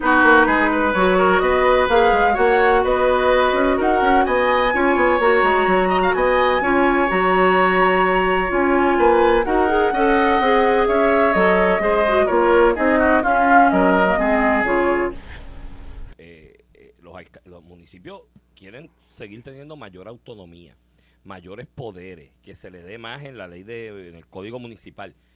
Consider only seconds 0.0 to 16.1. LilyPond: <<
  \new Staff \with { instrumentName = "flute" } { \time 4/4 \tempo 4 = 127 b'2 cis''4 dis''4 | f''4 fis''4 dis''2 | fis''4 gis''2 ais''4~ | ais''4 gis''2 ais''4~ |
ais''2 gis''2 | fis''2. e''4 | dis''2 cis''4 dis''4 | f''4 dis''2 cis''4 | }
  \new Staff \with { instrumentName = "oboe" } { \time 4/4 fis'4 gis'8 b'4 ais'8 b'4~ | b'4 cis''4 b'2 | ais'4 dis''4 cis''2~ | cis''8 dis''16 f''16 dis''4 cis''2~ |
cis''2. b'4 | ais'4 dis''2 cis''4~ | cis''4 c''4 ais'4 gis'8 fis'8 | f'4 ais'4 gis'2 | }
  \new Staff \with { instrumentName = "clarinet" } { \time 4/4 dis'2 fis'2 | gis'4 fis'2.~ | fis'2 f'4 fis'4~ | fis'2 f'4 fis'4~ |
fis'2 f'2 | fis'8 gis'8 a'4 gis'2 | a'4 gis'8 fis'8 f'4 dis'4 | cis'4.~ cis'16 ais16 c'4 f'4 | }
  \new Staff \with { instrumentName = "bassoon" } { \time 4/4 b8 ais8 gis4 fis4 b4 | ais8 gis8 ais4 b4. cis'8 | dis'8 cis'8 b4 cis'8 b8 ais8 gis8 | fis4 b4 cis'4 fis4~ |
fis2 cis'4 ais4 | dis'4 cis'4 c'4 cis'4 | fis4 gis4 ais4 c'4 | cis'4 fis4 gis4 cis4 | }
>>